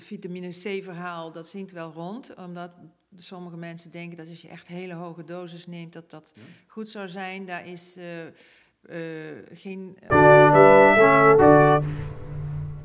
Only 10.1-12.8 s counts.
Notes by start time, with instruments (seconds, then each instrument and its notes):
10.10 tuba D3, trombone D4, horn F#4, trumpet D5
10.52 tuba G3, horn B4, trumpet E5
10.95 tuba A3, trombone C#4, horn A4
11.38 tuba D3, trombone F#4, trumpet D5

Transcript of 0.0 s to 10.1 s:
vitamine C-verhaal, dat zingt wel rond. Omdat sommige mensen denken dat als je echt hele hoge doses neemt, dat dat ja. goed zou zijn. Daar is uh, uh, geen